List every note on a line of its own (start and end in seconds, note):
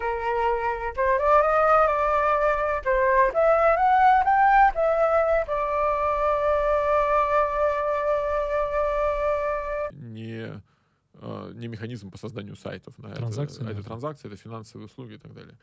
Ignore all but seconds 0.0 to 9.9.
0.00 0.94 A#4
0.96 1.18 C5
1.18 1.42 D5
1.42 1.87 D#5
1.87 2.81 D5
2.84 3.32 C5
3.33 3.76 E5
3.76 4.23 F#5
4.24 4.71 G5
4.75 5.45 E5
5.47 9.90 D5